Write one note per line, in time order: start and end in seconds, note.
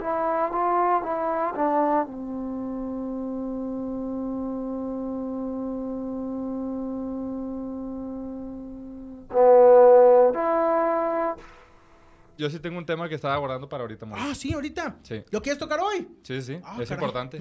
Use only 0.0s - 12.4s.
0.00 0.51 E4
0.51 1.02 F4
1.02 1.54 E4
1.55 2.05 D4
2.05 9.29 C4
9.32 10.34 B3
10.34 11.37 E4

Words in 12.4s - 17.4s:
yo sí tengo un tema que estaba guardando para ahorita, Mauricio. Ah, sí, ahorita. Sí. ¿Lo quieres tocar hoy? Sí, sí, Ah, es caray. importante.